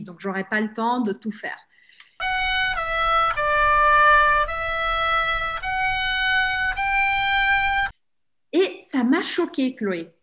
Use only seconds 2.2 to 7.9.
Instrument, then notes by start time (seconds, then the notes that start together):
oboe
2.20 F#5
2.76 E5
3.36 D5
4.47 E5
5.62 F#5
6.75 G5